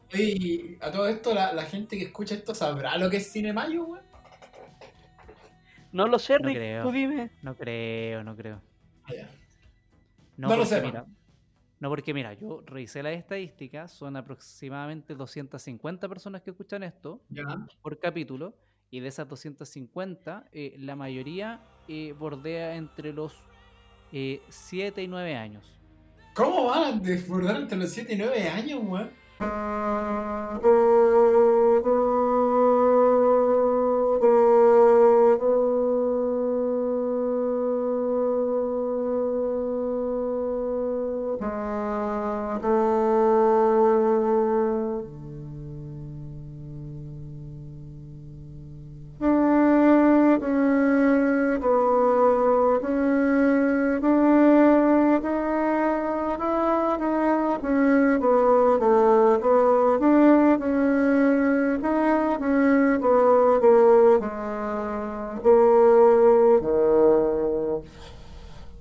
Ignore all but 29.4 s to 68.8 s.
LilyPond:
\new Staff \with { instrumentName = "bassoon" } { \time 4/4 \tempo 4 = 50 gis4 ais4 b2 | ais4 b2.~ | b2 gis4 a4~ | a4 d2.~ |
d8 d'4 cis'4 b4 cis'8~ | cis'8 d'4 dis'4 e'8 dis'8 cis'8 | b8 a8 b8 d'8 cis'4 dis'8 cis'8 | b8 ais8 gis4 ais4 dis4 | }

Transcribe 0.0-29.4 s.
Oye, y a todo esto, la, la gente que escucha esto sabrá lo que es Cinemayo, weón. No lo sé, No Rick. creo. Tú dime. No creo, no creo. Ah. No, No lo porque sé, mira, no porque mira, yo revisé las estadísticas, son aproximadamente 250 personas que escuchan esto Ya. por capítulo y de esas 250 eh, la mayoría eh, bordea entre los 7 y 9 años. ¿Cómo van a desbordar entre los 7 y 9 años, weón?